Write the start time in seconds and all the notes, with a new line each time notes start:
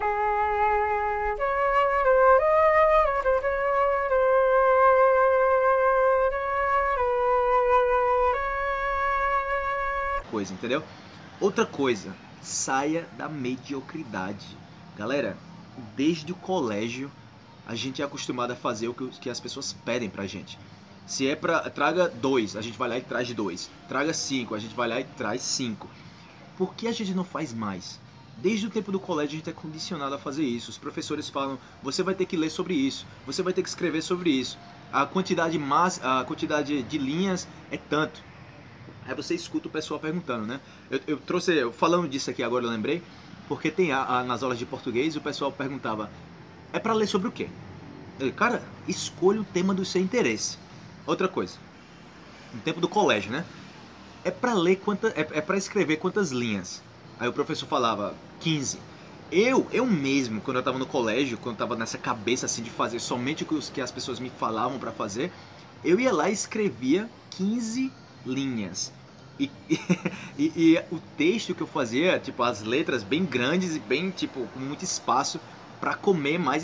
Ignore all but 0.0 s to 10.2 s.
0.00 G#4
1.38 C#5
2.04 C5
2.38 D#5
3.05 C#5
3.24 C5
3.41 C#5
4.09 C5
6.30 C#5
6.96 B4
8.33 C#5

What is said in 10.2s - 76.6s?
coisa, entendeu? Outra coisa, saia da mediocridade. Galera, desde o colégio a gente é acostumado a fazer o que, as pessoas pedem pra gente. Se é pra. Traga dois, a gente vai lá e traz dois. Traga cinco, a gente vai lá e traz cinco. Por que a gente não faz mais? Desde o tempo do colégio a gente é condicionado a fazer isso. Os professores falam: você vai ter que ler sobre isso, você vai ter que escrever sobre isso. A quantidade, mas, a quantidade de linhas é tanto. Aí você escuta o pessoal perguntando, né? Eu, eu trouxe, falando disso aqui agora, eu lembrei, porque tem a, a, nas aulas de português o pessoal perguntava: é para ler sobre o quê? Eu, cara, escolha o tema do seu interesse. Outra coisa, no tempo do colégio, né? É para ler quantas, é, é para escrever quantas linhas? Aí o professor falava 15. Eu, eu mesmo, quando eu estava no colégio, quando eu estava nessa cabeça assim de fazer somente o que, as pessoas me falavam para fazer, eu ia lá e escrevia 15 linhas. E, e, e, o texto que eu fazia, tipo, as letras bem grandes e bem, tipo, com muito espaço para comer mais